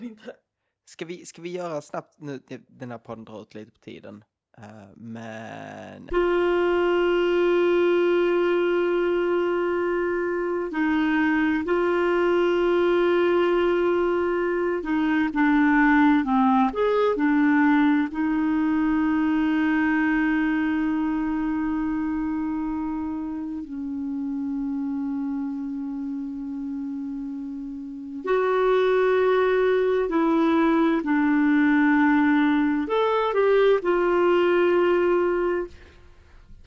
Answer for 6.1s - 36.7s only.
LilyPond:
\new Staff \with { instrumentName = "clarinet" } { \time 4/4 \tempo 4 = 65 f'1~ | f'4 dis'4 f'2~ | f'4. dis'8 d'4 c'8 gis'8 | d'4 dis'2.~ |
dis'2. cis'4~ | cis'1 | fis'2 e'4 d'4~ | d'4 a'8 g'8 f'2 | }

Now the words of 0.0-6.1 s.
inte. Ska vi, ska vi göra snabbt nu, den här podden drar ut lite på tiden. eh, men